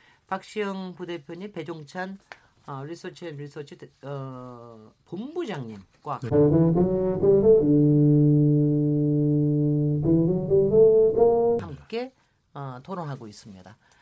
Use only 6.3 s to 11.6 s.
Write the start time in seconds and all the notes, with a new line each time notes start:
6.30 D3
6.50 E3
6.75 F#3
7.21 G3
7.42 A3
7.60 D3
10.04 E3
10.26 F#3
10.49 G3
10.70 A3
11.16 A#3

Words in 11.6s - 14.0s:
함께 어, 토론하고 있습니다.